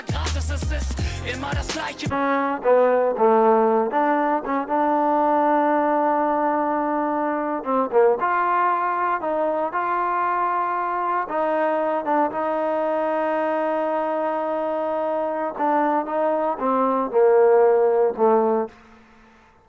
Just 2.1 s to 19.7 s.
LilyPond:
\new Staff \with { instrumentName = "trombone" } { \time 4/4 \tempo 4 = 116 cis'4 b4 a4. d'8~ | d'8 cis'8 d'2.~ | d'2~ d'8. c'8 ais8 f'16~ | f'4.~ f'16 dis'4 f'4~ f'16~ |
f'4.~ f'16 dis'4. d'8 dis'16~ | dis'1~ | dis'2 d'4 dis'4 | c'4 ais2 a4 | }